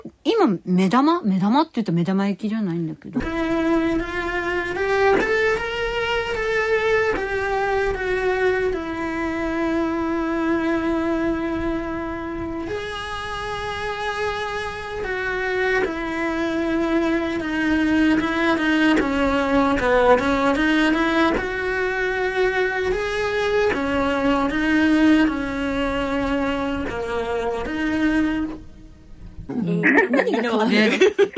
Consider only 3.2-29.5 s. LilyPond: \new Staff \with { instrumentName = "cello" } { \time 4/4 \tempo 4 = 76 e'4 f'4 g'8 a'8 ais'4 | a'4 g'4 fis'4 e'4~ | e'1 | gis'2. fis'4 |
e'2 dis'4 e'8 dis'8 | cis'4 b8 cis'8 dis'8 e'8 fis'4~ | fis'4 gis'4 cis'4 dis'4 | cis'2 ais4 dis'4 | }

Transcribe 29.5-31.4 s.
何が変わる